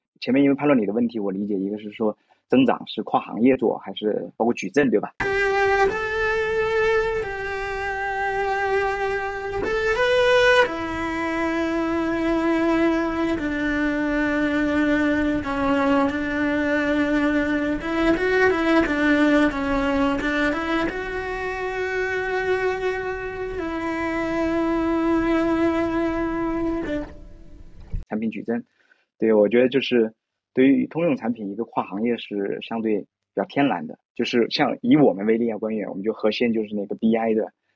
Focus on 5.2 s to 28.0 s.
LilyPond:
\new Staff \with { instrumentName = "cello" } { \time 4/4 \tempo 4 = 88 g'4 a'2 g'4~ | g'2~ g'8 a'8 b'4 | e'1 | d'2. cis'4 |
d'2~ d'8 e'8 fis'8 e'8 | d'4 cis'4 d'8 e'8 fis'4~ | fis'2. e'4~ | e'2.~ e'8. d'16 | }